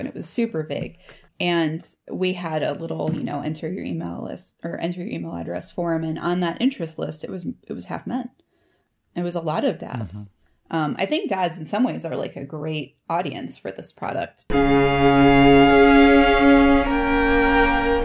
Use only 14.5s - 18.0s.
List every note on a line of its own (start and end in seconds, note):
14.50 15.70 C#3
14.50 18.04 C#4
14.50 16.85 G#4
14.50 16.87 F5
15.70 16.86 C#4
16.85 18.04 A#3
16.85 18.02 A#4
16.85 18.04 G5